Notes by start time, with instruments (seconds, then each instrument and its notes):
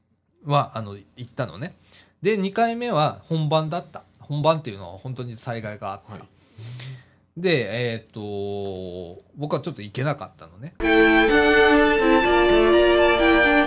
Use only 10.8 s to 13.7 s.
10.80 cello A3, viola E4, violin A4 G5
11.28 viola D4, cello D4, violin F#5
11.75 violin A5
11.99 cello C4, viola E4
12.21 cello A#3, viola F4, violin D5
12.50 cello A3
12.72 cello A#3, violin A#5
12.97 violin A5
13.18 viola E4, violin G5
13.44 viola D4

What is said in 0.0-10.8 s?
はあの行ったのね。で2回目は本番だった。本番っていうのは本当に災害があった。はいで、えっ、と、僕はちょっと行けなかったのね。